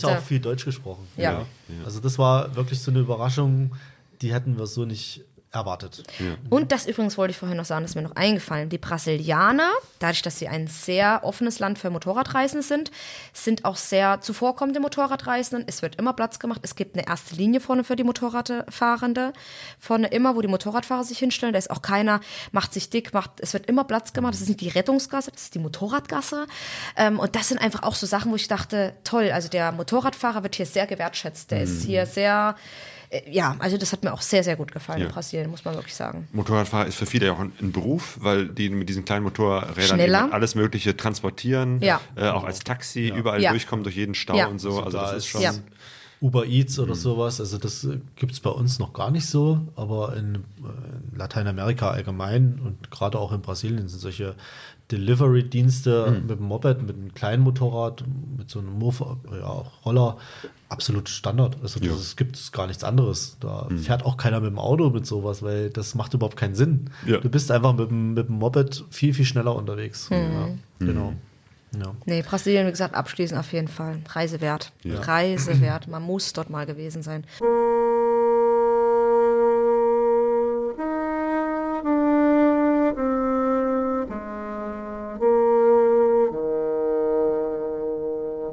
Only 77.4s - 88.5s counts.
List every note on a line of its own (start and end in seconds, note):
77.40 80.73 A#3
80.77 81.83 D#4
81.83 82.94 D4
82.95 84.06 C4
84.09 85.19 G#3
85.19 86.30 A#3
86.30 88.52 D#3